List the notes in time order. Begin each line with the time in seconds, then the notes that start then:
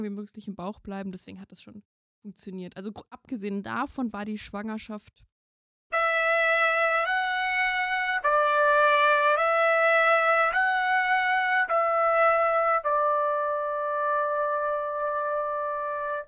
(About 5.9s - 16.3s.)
5.92 E5
7.05 F#5
8.23 D5
9.36 E5
10.53 F#5
11.68 E5
12.83 D5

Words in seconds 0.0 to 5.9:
wie möglich im Bauch bleiben. Deswegen hat das schon funktioniert. Also abgesehen davon war die Schwangerschaft